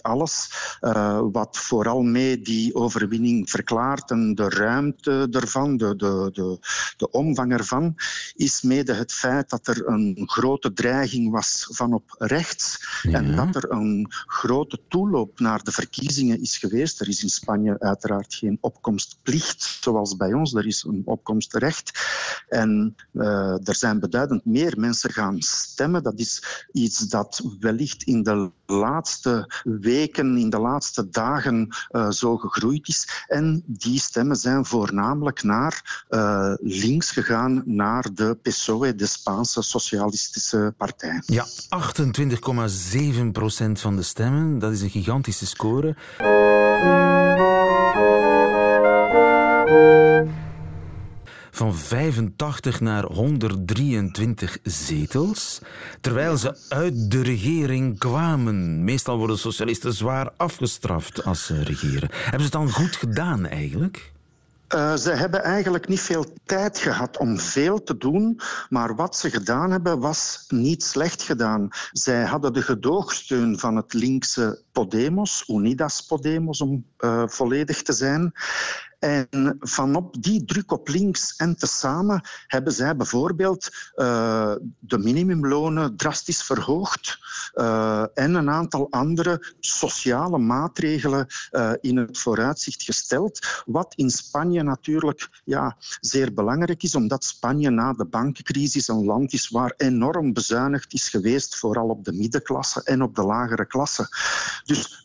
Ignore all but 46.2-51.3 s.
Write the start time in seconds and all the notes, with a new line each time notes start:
46.20 G#3 D#4 C5 G#5
46.79 F3 C#4 C#5
47.36 F#3 F#4 A#5
47.67 F4
47.93 G#3 D#4 C5 G#5
48.20 D4 B4
48.51 D#4 C5
48.83 F5
49.10 A#3 D4 A#4
49.66 D#3 A#3 G5